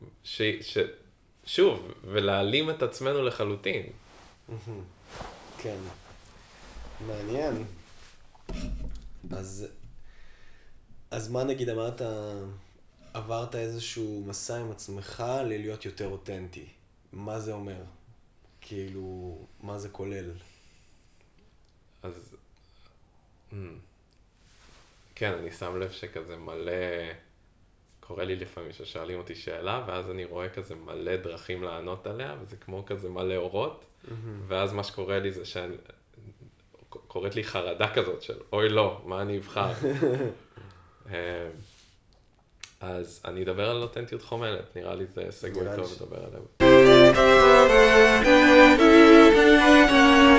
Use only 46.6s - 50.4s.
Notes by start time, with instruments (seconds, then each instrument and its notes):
46.60 cello C3, viola E4, violin G4 C5
46.85 viola F4, violin D5
47.14 cello C4, viola G4, violin C5 E5
47.40 cello B3
47.67 cello A3, viola A4, violin F#5
48.23 cello B3, viola D4, violin B4 G5
48.76 cello C#4, viola E4, violin A4 E5
49.33 cello D4, viola D4, violin F#5
49.59 violin B4
49.87 cello A#3, viola C#4, violin C#5